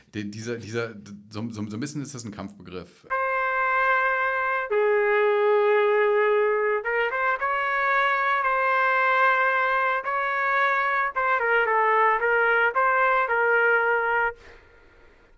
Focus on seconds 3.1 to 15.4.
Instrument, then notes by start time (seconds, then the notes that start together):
trumpet
3.10 C5
4.70 G#4
6.84 A#4
7.11 C5
7.39 C#5
8.43 C5
10.04 C#5
11.15 C5
11.39 A#4
11.66 A4
12.20 A#4
12.75 C5
13.28 A#4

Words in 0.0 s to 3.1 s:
die, dieser, dieser so, so, so, ein bisschen ist das ein Kampfbegriff.